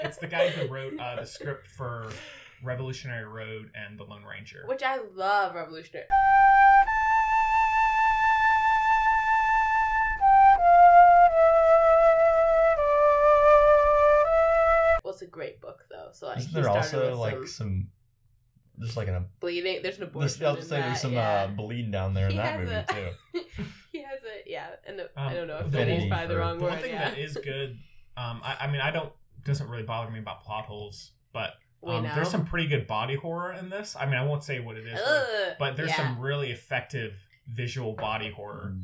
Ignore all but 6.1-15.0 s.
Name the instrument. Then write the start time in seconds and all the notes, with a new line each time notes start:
flute
6.10 G5
6.85 A5
10.19 G5
10.56 F5
11.28 E5
12.76 D5
14.24 E5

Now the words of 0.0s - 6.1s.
it's the guy who wrote uh, the script for Revolutionary Road and The Lone Ranger. Which I love Revolutionary.